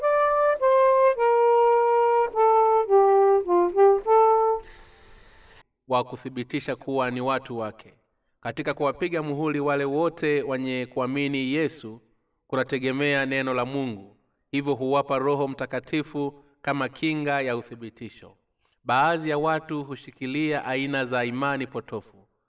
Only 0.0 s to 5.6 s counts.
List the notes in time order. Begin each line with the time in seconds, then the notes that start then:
0.00 D5
0.59 C5
1.15 A#4
2.32 A4
2.85 G4
3.43 F4
3.72 G4
4.04 A4